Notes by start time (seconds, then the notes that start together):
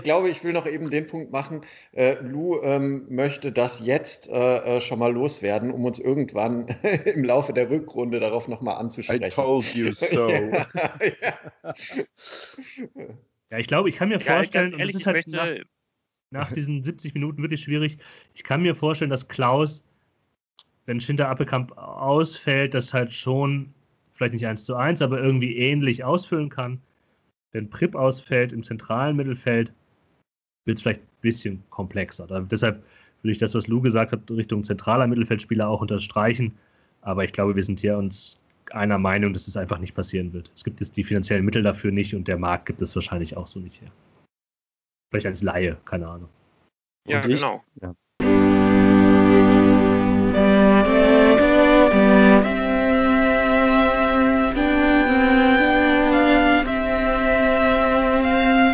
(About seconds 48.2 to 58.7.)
48.20 G2 B3 D4 G4
50.31 G3 G4 D5
50.84 A3 C4
51.38 B3 D4
51.91 G3 B3
52.42 C4 E5
54.53 B3 D4 G5
55.07 C4
55.59 D4
56.12 F5
56.63 C4 E5
58.22 F5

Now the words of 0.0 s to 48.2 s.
glaube, ich will noch eben den Punkt machen. Äh, Lou ähm, möchte das jetzt äh, äh, schon mal loswerden, um uns irgendwann im Laufe der Rückrunde darauf nochmal I anzusprechen. told you so. ja. ja, ich glaube, ich kann mir Ja, vorstellen, ganz und ehrlich, das ist halt möchte, nach, nach diesen 70 Minuten wirklich schwierig. Ich kann mir vorstellen, dass Klaus, wenn Schinter Appelkamp ausfällt, das halt schon, vielleicht nicht eins zu eins, aber irgendwie ähnlich ausfüllen kann. Wenn Prip ausfällt im zentralen Mittelfeld, wird es vielleicht ein bisschen komplexer. Da, deshalb würde ich das, was Lou gesagt hat, Richtung zentraler Mittelfeldspieler auch unterstreichen. Aber ich glaube, wir sind hier uns einer Meinung, dass es einfach nicht passieren wird. Es gibt jetzt die finanziellen Mittel dafür nicht und der Markt gibt es wahrscheinlich auch so nicht her. Vielleicht als Laie, keine Ahnung. ja, Und ich- genau. Ja,